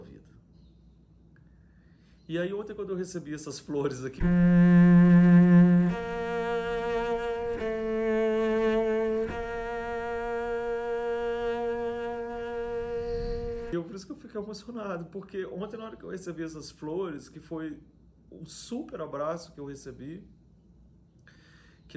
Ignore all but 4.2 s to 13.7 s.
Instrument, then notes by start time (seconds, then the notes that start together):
cello
4.22 F3
5.89 A#3
7.59 A3
9.30 A#3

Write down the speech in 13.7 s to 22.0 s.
eu, por isso que eu fiquei emocionado, porque ontem na hora que eu recebi essas flores, que foi um super abraço que eu recebi, que